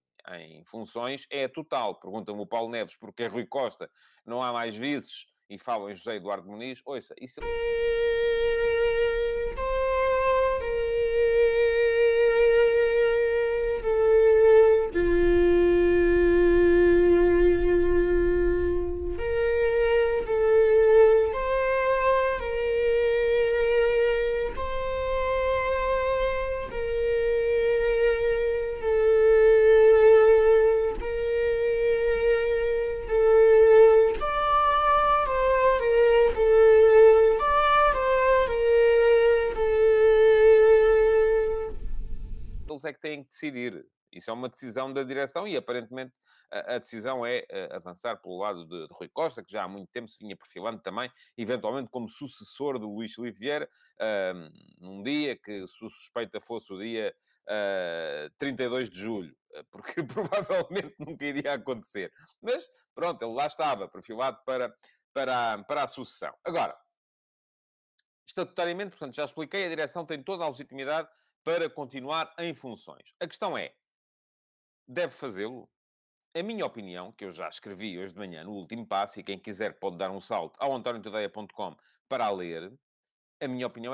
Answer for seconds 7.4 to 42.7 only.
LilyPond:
\new Staff \with { instrumentName = "viola" } { \time 4/4 \tempo 4 = 56 ais'2 c''4 ais'4~ | ais'2 a'4 f'4~ | f'2. ais'4 | a'4 c''4 ais'2 |
c''2 ais'2 | a'2 ais'2 | a'4 d''4 c''8 ais'8 a'4 | d''8 c''8 ais'4 a'2 | }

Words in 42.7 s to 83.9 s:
eles é que têm que decidir. Isso é uma decisão da direção e, aparentemente, a, a decisão é a, avançar pelo lado de, de, Rui Costa, que já há muito tempo se vinha perfilando também, eventualmente como sucessor de Luís Filipe Vieira, uh, num dia que, se suspeita fosse o dia uh, 32 de julho, porque provavelmente nunca iria acontecer. Mas, pronto, ele lá estava, perfilado para para, a, para a sucessão. Agora, estatutariamente, portanto, já expliquei, a direção tem toda a legitimidade para continuar em funções. A questão é, deve fazê-lo? A minha opinião, que eu já escrevi hoje de manhã no último passo, e quem quiser pode dar um salto ao antoniotodeia.com para a ler, a minha opinião